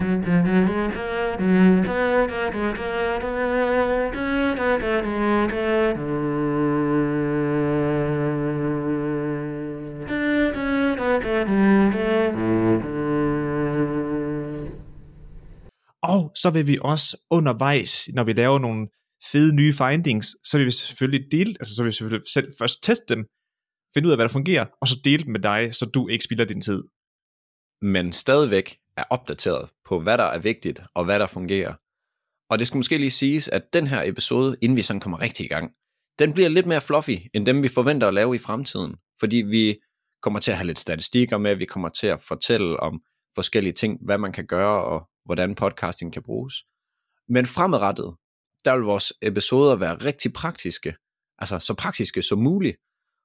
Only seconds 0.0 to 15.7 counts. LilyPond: \new Staff \with { instrumentName = "cello" } { \time 4/4 \tempo 4 = 131 fis8 f8 fis8 gis8 ais4 fis4 | b4 ais8 gis8 ais4 b4~ | b4 cis'4 b8 a8 gis4 | a4 d2.~ |
d1~ | d2 d'4 cis'4 | b8 a8 g4 a4 a,4 | d1 | }